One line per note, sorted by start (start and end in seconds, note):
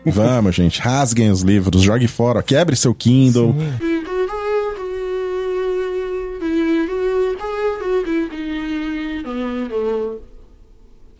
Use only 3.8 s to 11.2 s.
3.80 4.04 E4
4.06 4.28 F#4
4.28 4.75 G#4
4.76 6.40 F#4
6.40 6.87 E4
6.87 7.34 F#4
7.39 7.80 G#4
7.80 8.03 F#4
8.05 8.29 E4
8.31 9.24 D#4
9.24 9.70 B3
9.70 10.17 A3